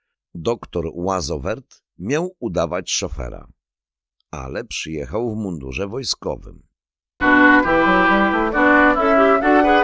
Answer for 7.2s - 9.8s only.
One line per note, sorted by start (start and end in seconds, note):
7.20 7.64 B2
7.20 7.64 D4
7.20 7.62 F#4
7.20 8.51 B4
7.63 7.85 E3
7.63 8.52 E4
7.63 8.51 G4
7.85 8.07 F#3
8.08 8.30 G3
8.31 8.54 A3
8.51 8.96 B3
8.51 8.96 D4
8.51 8.94 F#4
8.51 8.95 D5
8.94 9.40 C#4
8.94 9.38 E4
8.94 9.17 A4
8.94 9.41 E5
9.17 9.39 G4
9.41 9.83 D4
9.41 9.63 F#4
9.41 9.63 A4
9.41 9.83 F#5
9.63 9.83 G#4
9.63 9.83 B4